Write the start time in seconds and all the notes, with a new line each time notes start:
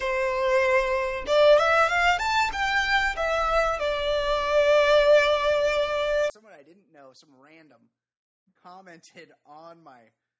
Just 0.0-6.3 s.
0.00 C5
1.26 D5
1.58 E5
1.89 F5
2.18 A5
2.52 G5
3.16 E5
3.79 D5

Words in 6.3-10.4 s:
Someone I didn't know, some random, commented on my